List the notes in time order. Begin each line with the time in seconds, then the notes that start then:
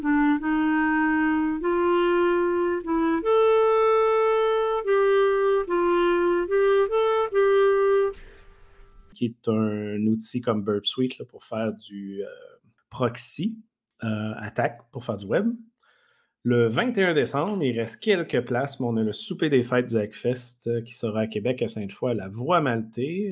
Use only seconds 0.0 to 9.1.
0.00 D4
0.39 D#4
1.60 F4
2.83 E4
3.22 A4
4.84 G4
5.67 F4
6.47 G4
6.88 A4
7.31 G4